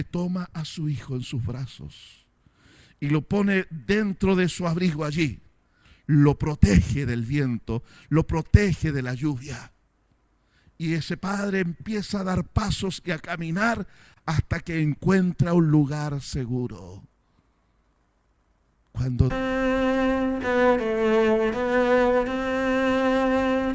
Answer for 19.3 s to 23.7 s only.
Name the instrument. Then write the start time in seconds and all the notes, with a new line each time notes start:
cello
19.30 C4
20.43 B3
20.78 A3
21.53 B3
22.26 C4